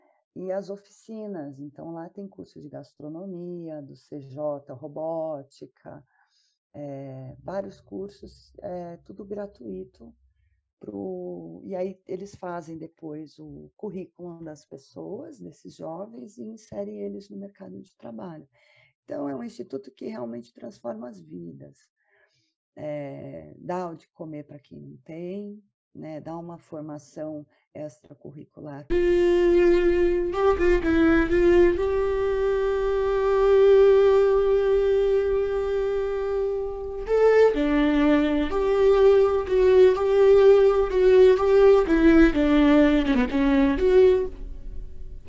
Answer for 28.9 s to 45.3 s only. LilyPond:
\new Staff \with { instrumentName = "viola" } { \time 4/4 \tempo 4 = 125 f'2. g'8 f'8 | e'4 f'4 g'2~ | g'1~ | g'1~ |
g'4 a'4 d'2 | g'2 fis'4 g'4~ | g'4 fis'4 g'4 e'4 | d'4. cis'16 b16 cis'4 fis'4 | }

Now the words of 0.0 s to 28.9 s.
e as oficinas. Então, lá tem curso de gastronomia, do CJ, robótica, é, vários cursos, é, tudo gratuito. Pro, e aí eles fazem depois o currículo das pessoas, desses jovens, e inserem eles no mercado de trabalho. Então, é um instituto que realmente transforma as vidas. É, dá o de comer para quem não tem, né, dá uma formação extracurricular